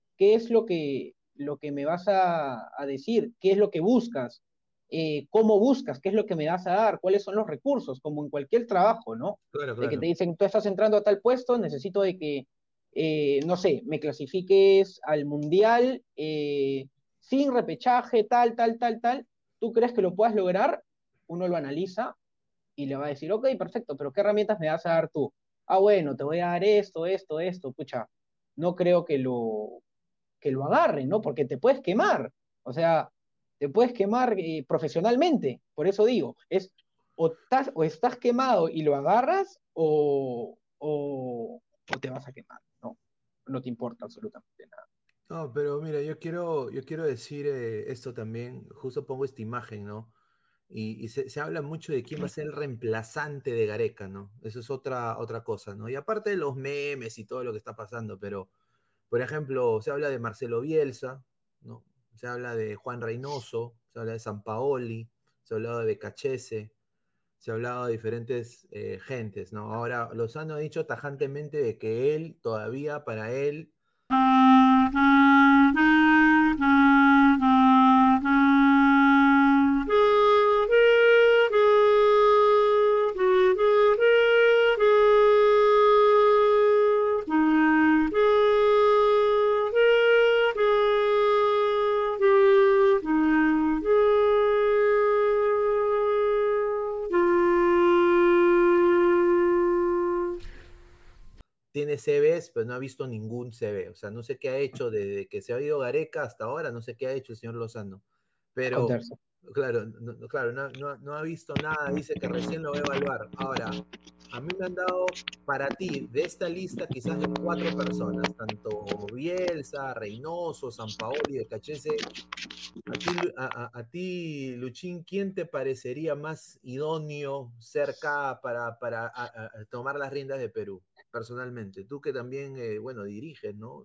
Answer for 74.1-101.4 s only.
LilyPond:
\new Staff \with { instrumentName = "clarinet" } { \time 4/4 \tempo 4 = 73 c'4 cis'4 dis'4 cis'4 | c'4 cis'2 gis'4 | ais'4 gis'2 fis'8 gis'8 | ais'4 gis'2. |
dis'4 gis'2 ais'4 | gis'2 g'4 dis'4 | gis'1 | f'1 | }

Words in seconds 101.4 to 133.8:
tiene CVs, pero no ha visto ningún CV. O sea, no sé qué ha hecho desde que se ha ido Gareca hasta ahora, no sé qué ha hecho el señor Lozano. Pero. Claro, no, claro, no, no- no ha visto nada, dice que recién lo va a evaluar. Ahora, a mí me han dado para ti, de esta lista, quizás de cuatro personas, tanto Bielsa, Reynoso, Sampaoli, Becachese. A ti, Lu- a, ti, Luchín, ¿quién te parecería más idóneo cerca para, tomar las riendas de Perú, personalmente? Tú que también, eh, bueno, diriges, ¿no?